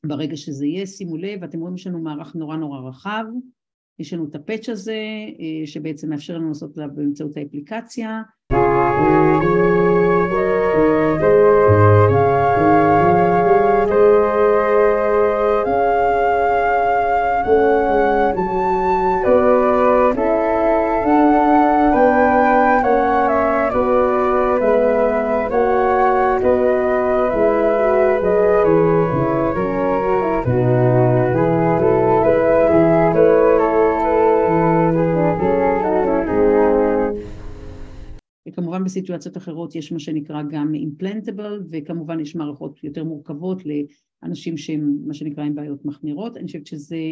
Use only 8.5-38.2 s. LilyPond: <<
  \new Staff \with { instrumentName = "flute" } { \time 4/4 \tempo 4 = 67 cis''2 dis''2 | f''2 dis''2 | f''2 fis''4 a''4 | d''4 e''4 fis''4 g''4 |
fis''8 e''8 d''4 e''4 fis''4 | dis''4 e''4 dis''8 cis''4.~ | cis''8 b'2 e''4 cis''8~ | cis''8 b'4. a'4 gis'4 | }
  \new Staff \with { instrumentName = "flute" } { \time 4/4 gis'4 cis''2 c''4 | cis''2 c''2 | cis''1 | b'4 a'2 b'4 |
cis''4 b'2 cis''4 | b'2.~ b'8 ais'8~ | ais'8 fis'4 gis'8 a'8 b'8 gis'8 b'8 | a'4. gis'4 fis'16 e'16 dis'4 | }
  \new Staff \with { instrumentName = "horn" } { \time 4/4 f'8 fis'8 gis'4 ais'4 gis'4~ | gis'1~ | gis'2 cis'4 fis'4~ | fis'4 e'4 d'2 |
cis'4 fis'4 b4 fis'4~ | fis'4 e'8 fis'8 gis'4 e'8 cis'8 | fis'16 e'16 dis'4 e'2~ e'8~ | e'4.~ e'16 d'16 cis'8 dis'16 cis'16 c'4 | }
  \new Staff \with { instrumentName = "tuba" } { \time 4/4 cis8 dis8 f4 fis8 dis8 gis8 gis,8 | cis8 dis8 f8 g8 gis2 | cis'2 a8 gis8 fis4 | b4 cis'4 d'4 b4 |
ais4 b4 gis4 ais4 | b4 gis4 fis8 e8 cis8 fis8~ | fis8 b,4 e8 fis8 gis8 e8 a8~ | a4 e4 fis4 gis4 | }
>>